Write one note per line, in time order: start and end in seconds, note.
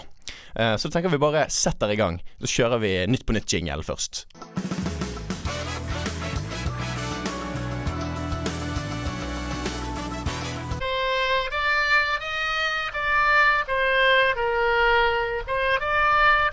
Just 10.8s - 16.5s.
10.80 11.50 C5
11.50 12.20 D5
12.20 12.91 D#5
12.93 13.64 D5
13.67 14.35 C5
14.35 15.42 A#4
15.47 15.79 C5
15.79 16.51 D5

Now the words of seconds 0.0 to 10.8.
da. Så da tenker vi bare setter i gang. Så kjører vi Nytt på nytt-jingle først.